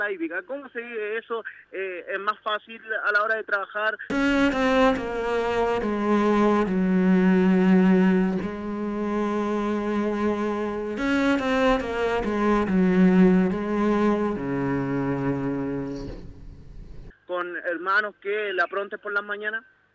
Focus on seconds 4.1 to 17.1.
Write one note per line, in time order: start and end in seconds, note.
4.10 4.52 C#4
4.52 4.95 C4
4.96 5.81 A#3
5.81 6.66 G#3
6.66 8.37 F#3
8.41 10.97 G#3
10.97 11.39 C#4
11.39 11.80 C4
11.80 12.23 A#3
12.24 12.67 G#3
12.67 13.51 F#3
13.51 14.35 G#3
14.35 16.07 C#3